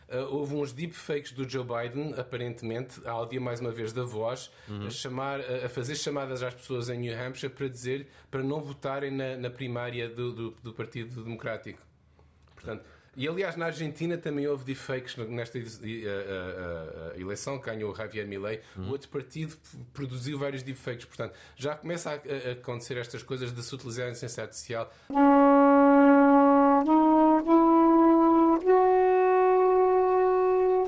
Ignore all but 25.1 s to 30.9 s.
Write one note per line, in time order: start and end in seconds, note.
25.10 26.83 C#4
26.83 27.41 D#4
27.42 28.58 E4
28.61 30.87 F#4